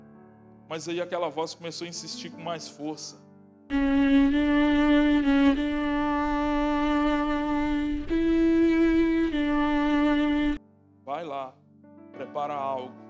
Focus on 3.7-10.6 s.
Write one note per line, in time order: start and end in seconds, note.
3.70 4.32 C#4
4.32 5.23 D4
5.23 5.54 C#4
5.55 8.05 D4
8.09 9.31 E4
9.31 10.56 D4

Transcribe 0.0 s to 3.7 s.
Mas aí aquela voz começou a insistir com mais força.